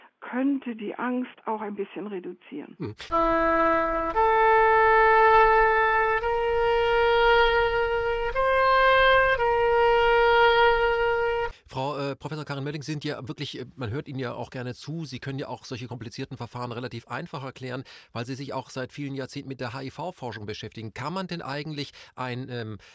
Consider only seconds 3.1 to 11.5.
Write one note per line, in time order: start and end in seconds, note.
3.10 4.14 E4
4.14 6.21 A4
6.21 8.32 A#4
8.34 9.37 C5
9.37 11.48 A#4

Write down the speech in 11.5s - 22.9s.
Frau äh, Professor Karin Mölling, Sie sind ja wirklich, äh, man hört Ihnen ja auch gerne zu, Sie können ja auch solche komplizierten Verfahren relativ einfach erklären, weil Sie sich auch seit vielen Jahrzehnten mit der HIV-Forschung beschäftigen. Kann man denn eigentlich ein ähm,